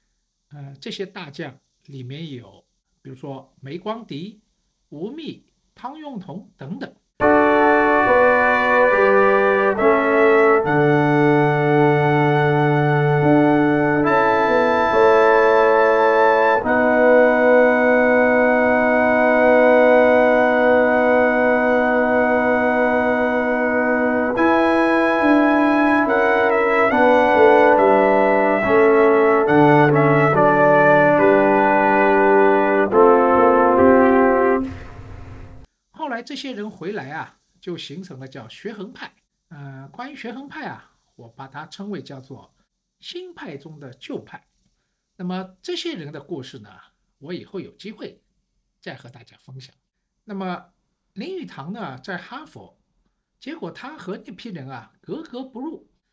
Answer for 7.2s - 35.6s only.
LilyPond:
<<
  \new Staff \with { instrumentName = "trumpet" } { \time 4/4 \tempo 4 = 70 d''2. e''4 | fis''1 | a''2. fis''4~ | fis''1~ |
fis''1 | gis''2 fis''8 e''8 fis''4 | e''2 fis''8 e''8 d''4 | b'2 a'4 g'4 | }
  \new Staff \with { instrumentName = "horn" } { \time 4/4 a'4 b'2 a'4~ | a'1~ | a'4 cis''2 b'4~ | b'1~ |
b'1~ | b'2 ais'4 b'4~ | b'4 a'2. | g'2 f'2 | }
  \new Staff \with { instrumentName = "trombone" } { \time 4/4 fis'2 g'4 cis'4 | d'1 | e'2. dis'4~ | dis'1~ |
dis'1 | e'2. d'4~ | d'4 cis'4 d'8 cis'8 d'4~ | d'2 c'2 | }
  \new Staff \with { instrumentName = "tuba" } { \time 4/4 d'4 b4 g4 a4 | d2. d'4 | cis'8 b8 a2 b4~ | b1~ |
b1 | e'4 d'4 cis'4 b8 a8 | g4 a4 d4 fis4 | g2 a8 ais8 c'4 | }
>>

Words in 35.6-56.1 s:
后来这些人回来啊。就形成了叫学衡派，呃，关于学衡派啊，我把它称为叫做新派中的旧派。那么这些人的故事呢，我以后有机会再和大家分享。那么林语堂呢，在哈佛，结果他和那批人啊格格不入，